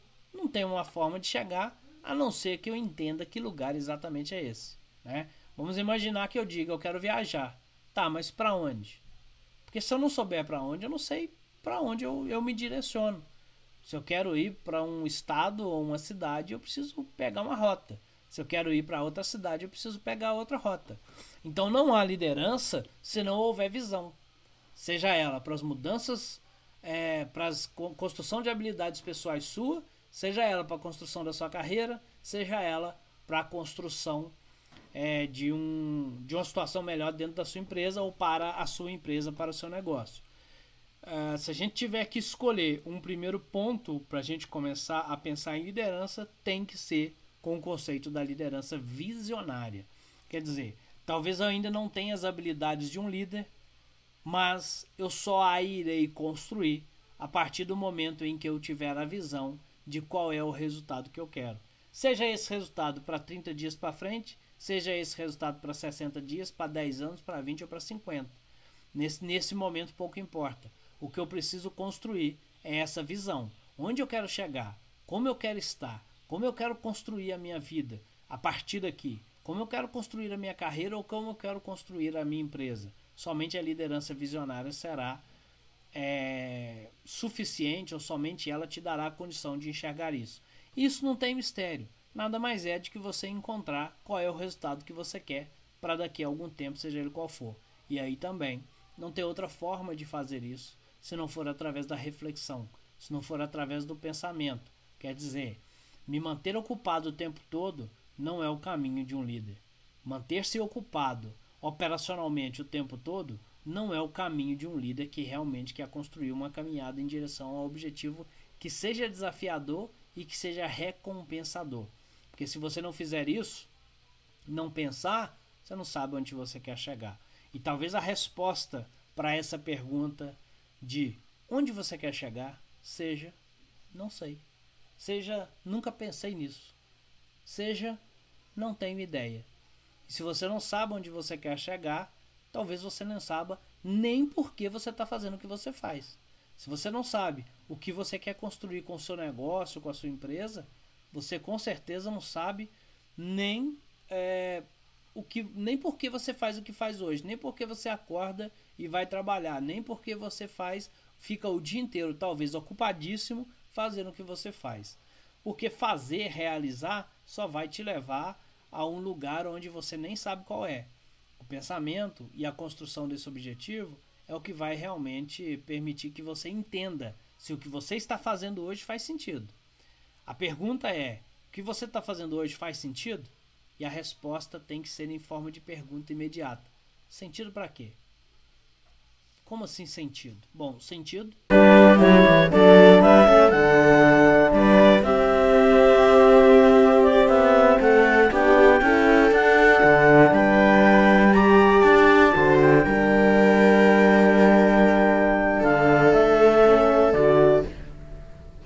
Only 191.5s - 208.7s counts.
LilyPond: <<
  \new Staff \with { instrumentName = "clarinet" } { \time 4/4 \tempo 4 = 119 b'4 cis''4 d''4 e''4 | fis''2 d''4 e''4~ | e''2. d''8 e''8~ | e''8 fis''4 g''2 fis''8~ |
fis''4. g''2 ais''8~ | ais''8 a''4. g''2~ | g''1 | f''4 e''2 d''4 | }
  \new Staff \with { instrumentName = "viola" } { \time 4/4 g'2 a'4 b'8 a'8~ | a'2 b'4 g'4~ | g'1~ | g'8 a'4 g'4 a'4.~ |
a'4. b'2 d''8~ | d''4. c''4 ais'4.~ | ais'1 | a'1 | }
  \new Staff \with { instrumentName = "horn" } { \time 4/4 d'4 e'4 d'4. cis'8 | d'2. c'4~ | c'1~ | c'4. d'4 e'4 d'8~ |
d'2.~ d'8 g'8~ | g'4. fis'4 d'4.~ | d'1~ | d'2 cis'4 fis'4 | }
  \new Staff \with { instrumentName = "cello" } { \time 4/4 g4 fis8 e8 fis4 g8 a8 | d2 g4 c'4~ | c'2.~ c'8 b8~ | b8 a4 b4 cis'4 d'8~ |
d'8 d4 g2~ g8~ | g8 d'4 d4 g4.~ | g1 | d4 a2 d4 | }
>>